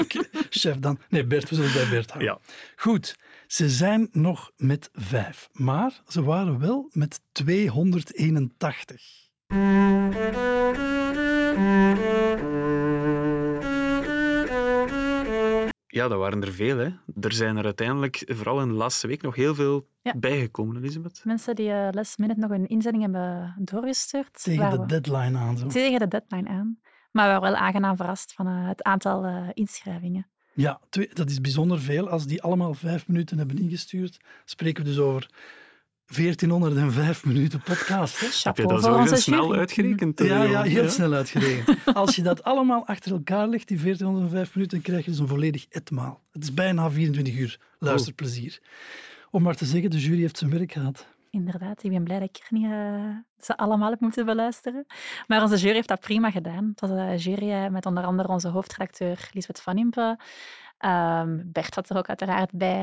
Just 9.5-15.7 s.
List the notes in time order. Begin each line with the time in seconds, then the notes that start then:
9.51 G3
10.13 A3
10.33 B3
10.75 C#4
11.14 D4
11.55 G3
11.96 A3
12.40 D3
13.62 C#4
14.05 D4
14.47 B3
14.89 C#4
15.25 A3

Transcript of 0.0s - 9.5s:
okay. Chef dan. Nee, Bert, we zullen bij Bert houden. Ja. Goed, ze zijn nog met vijf, maar ze waren wel met 281.